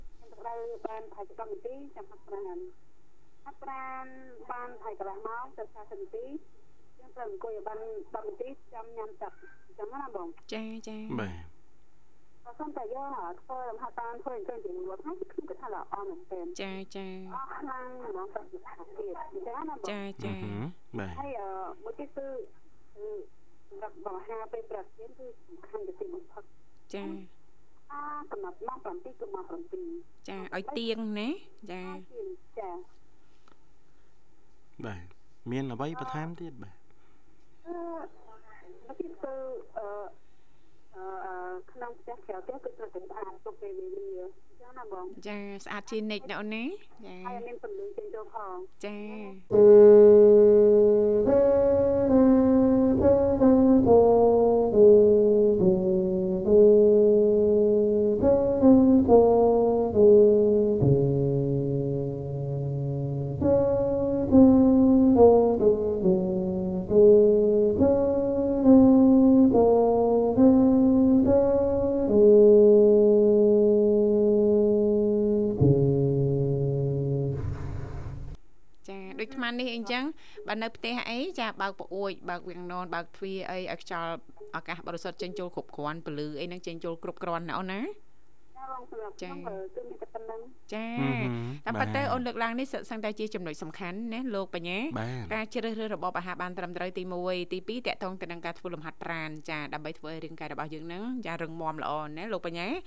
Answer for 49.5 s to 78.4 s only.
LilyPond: \new Staff \with { instrumentName = "tuba" } { \time 4/4 \tempo 4 = 69 gis2 cis'4 c'4 | cis'8 c'8 ais4 gis4 fis4 | gis2 cis'8 c'8 ais4 | gis4 cis2. |
cis'4 c'4 ais8 gis8 fis4 | gis4 cis'4 c'4 ais4 | c'4 cis'4 gis2~ | gis2 cis2 | }